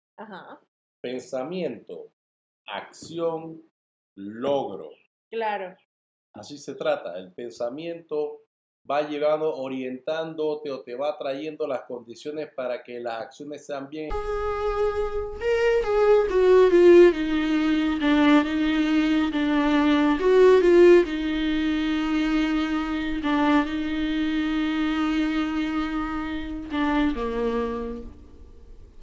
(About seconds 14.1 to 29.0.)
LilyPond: \new Staff \with { instrumentName = "viola" } { \time 4/4 \tempo 4 = 138 gis'2. ais'4 | gis'4 fis'4 f'4 dis'4~ | dis'4 d'4 dis'2 | d'2 fis'4 f'4 |
dis'1~ | dis'4 d'4 dis'2~ | dis'1~ | dis'4 d'4 ais2 | }